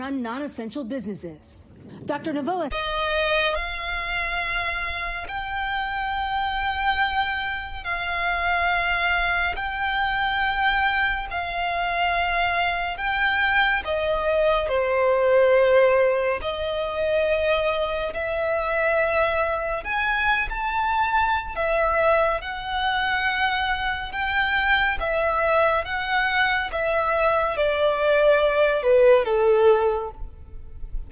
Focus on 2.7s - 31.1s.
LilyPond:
\new Staff \with { instrumentName = "violin" } { \time 4/4 \tempo 4 = 70 dis''4 f''2 g''4~ | g''2 f''2 | g''2 f''2 | g''4 dis''4 c''2 |
dis''2 e''2 | gis''8. a''4~ a''16 e''4 fis''4~ | fis''4 g''4 e''4 fis''4 | e''4 d''4. b'8 a'4 | }